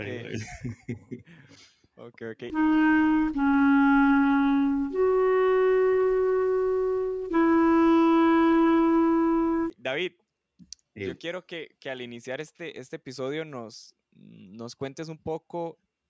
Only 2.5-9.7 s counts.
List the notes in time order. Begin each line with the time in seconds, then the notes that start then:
2.50 D#4
3.34 C#4
4.90 F#4
7.30 E4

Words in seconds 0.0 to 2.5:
anyway. Ok, ok.